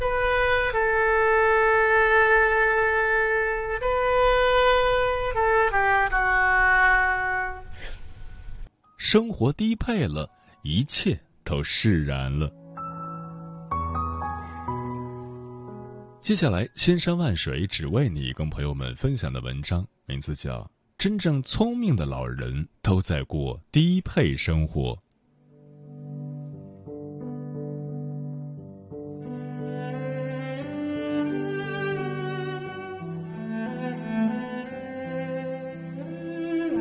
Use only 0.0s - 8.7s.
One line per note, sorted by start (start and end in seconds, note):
0.00 0.73 B4
0.73 3.80 A4
3.80 5.34 B4
5.34 5.71 A4
5.71 6.09 G4
6.10 7.64 F#4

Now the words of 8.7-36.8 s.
生活低配了，一切都释然了。接下来，千山万水只为你，跟朋友们分享的文章名字叫《真正聪明的老人都在过低配生活》。